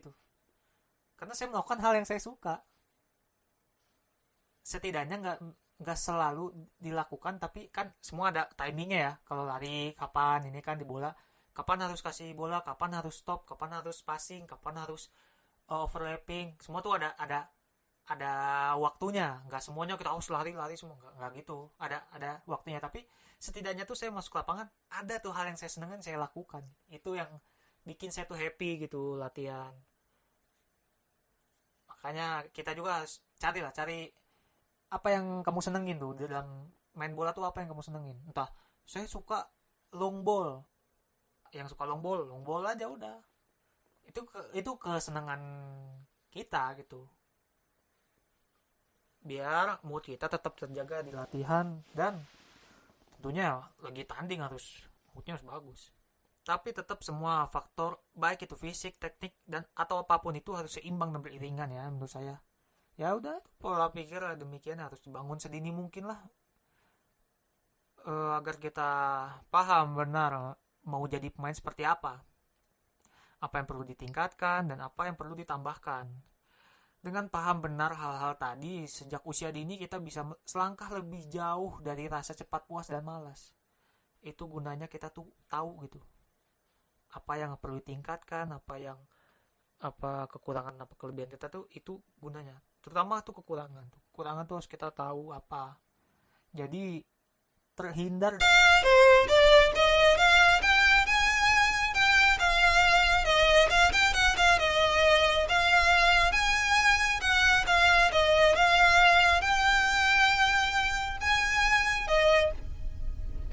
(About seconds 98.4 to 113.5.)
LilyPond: \new Staff \with { instrumentName = "violin" } { \time 4/4 \tempo 4 = 136 f''4 c''4 d''4 dis''4 | f''4 g''4 gis''2 | g''4 f''2 dis''4 | f''8 g''8 fis''8 f''8 dis''2 |
f''2 gis''2 | fis''4 f''4 dis''4 f''4~ | f''4 g''2.~ | g''4 gis''2 dis''4 | }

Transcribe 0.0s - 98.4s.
gitu. Karena saya melakukan hal yang saya suka. Setidaknya nggak nggak selalu dilakukan tapi kan semua ada timingnya ya. Kalau lari kapan ini kan di bola. Kapan harus kasih bola kapan harus stop kapan harus passing kapan harus uh, overlapping. Semua tuh ada ada ada waktunya. Nggak semuanya kita harus lari lari semua. Nggak, nggak gitu. Ada ada waktunya. Tapi setidaknya tuh saya masuk lapangan ada tuh hal yang saya senengin saya lakukan. Itu yang bikin saya tuh happy gitu latihan. Makanya kita juga harus cari lah cari apa yang kamu senengin tuh dalam main bola tuh apa yang kamu senengin. Entah saya suka long ball. Yang suka long ball long ball aja udah. Itu itu kesenangan kita gitu. Biar mood kita tetap terjaga di latihan dan tentunya lagi tanding harus moodnya harus bagus tapi tetap semua faktor baik itu fisik, teknik dan atau apa pun itu harus seimbang dan beriringan ya menurut saya. Ya udah pola pikir demikian harus dibangun sedini mungkin lah e, agar kita paham benar mau jadi pemain seperti apa. Apa yang perlu ditingkatkan dan apa yang perlu ditambahkan. Dengan paham benar hal-hal tadi, sejak usia dini kita bisa selangkah lebih jauh dari rasa cepat puas dan malas. Itu gunanya kita tuh tahu gitu apa yang perlu ditingkatkan apa yang apa kekurangan apa kelebihan kita tuh itu gunanya. Terutama tuh kekurangan. Kekurangan tuh harus kita tahu apa. Jadi terhindar